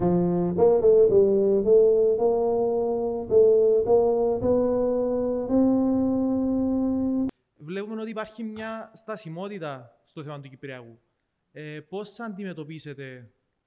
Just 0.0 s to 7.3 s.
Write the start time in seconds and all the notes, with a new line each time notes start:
0.00 F3
0.57 A#3
0.81 A3
1.10 G3
1.64 A3
2.18 A#3
3.29 A3
3.86 A#3
4.41 B3
5.48 C4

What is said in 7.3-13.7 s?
Βλέπουμε ότι υπάρχει μια στασιμότητα στο θέμα του Κυπριακού. Ε, πώς θα αντιμετωπίσετε